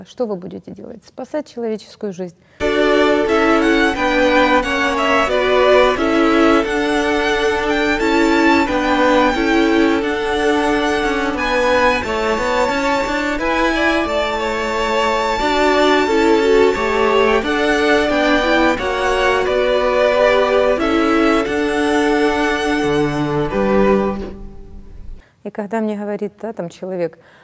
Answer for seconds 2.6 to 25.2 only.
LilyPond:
<<
  \new Staff \with { instrumentName = "violin" } { \time 4/4 \tempo 4 = 89 d''4 e''8 fis''8 g''4 fis''8 e''8 | d''4 e''4 fis''4. g''8 | a''4 g''2 fis''4~ | fis''4 gis''4 a''2 |
gis''4 a''2.~ | a''4.~ a''16 g''16 fis''4 g''4 | fis''4 d''2 e''4 | fis''2. b'4 | }
  \new Staff \with { instrumentName = "violin" } { \time 4/4 a'2 b'4 cis''4 | b'4 a'2.~ | a'4 b'4 a'2~ | a'4 b'4 cis''2 |
b'8 d''4 cis''4. d''4 | a'4 cis''4 d''2 | cis''4 b'2 a'4~ | a'2. g'4 | }
  \new Staff \with { instrumentName = "viola" } { \time 4/4 fis'4 e'4 d'4 cis'4 | fis'4 e'4 d'2 | e'4 d'4 e'4 d'4~ | d'2 e'2~ |
e'2. fis'4 | e'8 fis'8 g'4 a'4 d'8 e'8 | fis'2 g'4 e'4 | d'1 | }
  \new Staff \with { instrumentName = "cello" } { \time 4/4 d'4 cis'4 b4 ais4 | b4 cis'4 d'2 | cis'4 b4 cis'4 d'4~ | d'8 cis'8 b4 a8 b8 cis'8 d'8 |
e'4 a2 d'4 | cis'4 a4 d'4 b4 | ais4 b2 cis'4 | d'2 d4 g4 | }
>>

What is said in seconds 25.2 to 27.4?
И когда мне говорит, да, там человек,